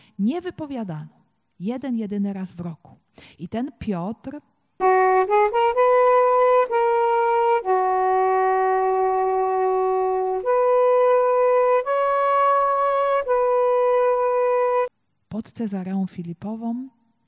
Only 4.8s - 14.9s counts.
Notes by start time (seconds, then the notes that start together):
4.80 F#4
5.26 G#4
5.51 A#4
5.74 B4
6.69 A#4
7.61 F#4
10.43 B4
11.83 C#5
13.25 B4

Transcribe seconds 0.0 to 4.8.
nie wypowiadano. Jeden, jedyny raz w roku. I ten Piotr